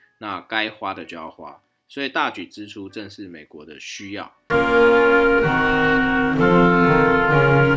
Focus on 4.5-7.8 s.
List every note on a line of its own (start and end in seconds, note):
4.50 5.43 A#3
4.50 5.44 C#4
4.50 5.41 F4
4.50 6.37 A#4
5.41 6.37 D#3
5.41 7.32 C4
5.41 6.35 F#4
6.37 6.86 F3
6.37 7.77 F4
6.37 7.30 A4
6.86 7.32 D#3
7.30 7.77 C#3
7.30 7.77 C#4
7.30 7.77 A#4